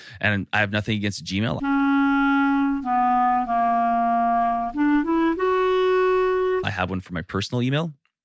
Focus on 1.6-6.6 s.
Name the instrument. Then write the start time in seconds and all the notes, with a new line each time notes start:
clarinet
1.60 C#4
2.82 B3
3.45 A#3
4.73 D4
5.03 E4
5.36 F#4